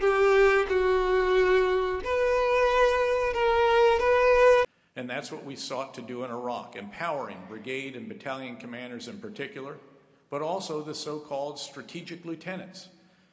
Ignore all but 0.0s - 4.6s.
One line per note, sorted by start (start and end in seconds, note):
0.00 0.66 G4
0.69 2.01 F#4
2.04 3.33 B4
3.33 3.99 A#4
3.99 4.65 B4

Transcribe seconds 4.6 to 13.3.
And that's what we sought to do in Iraq, empowering brigade and battalion commanders in particular, but also the so called strategic lieutenants